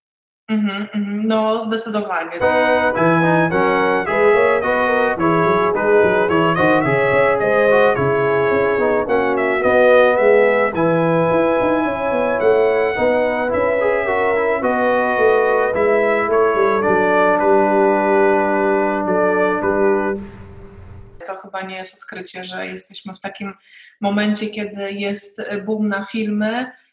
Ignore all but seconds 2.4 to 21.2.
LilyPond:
<<
  \new Staff \with { instrumentName = "trumpet" } { \time 4/4 \tempo 4 = 108 fis''4 gis''4 fis''4 e''4 | dis''4 cis''4 b'4 cis''8 dis''8 | e''4 dis''4 cis''2 | fis''8 e''8 dis''4 e''4 gis''4~ |
gis''2 fis''2 | e''2 dis''2 | e''4 cis''4 d''4 b'4~ | b'2 d''4 b'4 | }
  \new Staff \with { instrumentName = "horn" } { \time 4/4 b'2 ais'4 b'8 cis''8 | b'8 ais'8 gis'2~ gis'8 c''8 | cis''4 c''4 gis'2 | fis'2 gis'4 b'4~ |
b'4 cis''2 b'4~ | b'4 ais'4 b'2~ | b'4 a'2 g'4~ | g'2 a'4 g'4 | }
  \new Staff \with { instrumentName = "trombone" } { \time 4/4 dis'4 e'8 dis'8 cis'4 gis'4 | fis'4 e'4 dis'4 e'8 fis'8 | gis'4. fis'8 e'4. dis'8 | cis'4 b2 e'4~ |
e'2. dis'4 | e'8 gis'8 fis'8 e'8 fis'2 | e'2 d'2~ | d'1 | }
  \new Staff \with { instrumentName = "tuba" } { \time 4/4 b4 e4 fis4 gis8 ais8 | b4 e8 fis8 gis8 fis8 e8 dis8 | cis8 cis'8 gis4 cis4 cis'8 b8 | ais4 b4 gis4 e4 |
e'8 dis'8 cis'8 b8 a4 b4 | cis'2 b4 a4 | gis4 a8 g8 fis4 g4~ | g2 fis4 g4 | }
>>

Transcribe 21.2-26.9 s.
To chyba nie jest odkrycie, że jesteśmy w takim momencie, kiedy jest boom na filmy,